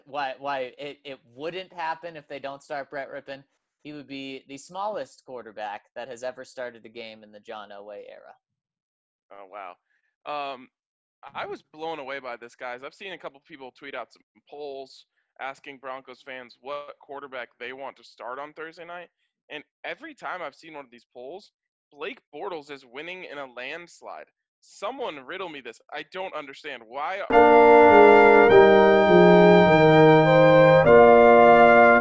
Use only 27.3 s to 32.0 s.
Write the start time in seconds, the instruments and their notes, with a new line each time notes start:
27.30 tuba A#3, trombone D4, horn A#4, trumpet F5
27.88 tuba G#3
28.49 tuba G3, trombone D#4, trumpet G5
29.06 tuba F3, horn G#4
29.66 tuba D#3, horn A#4
30.25 horn C5
30.83 tuba A#3, trombone F4, horn D5, trumpet F5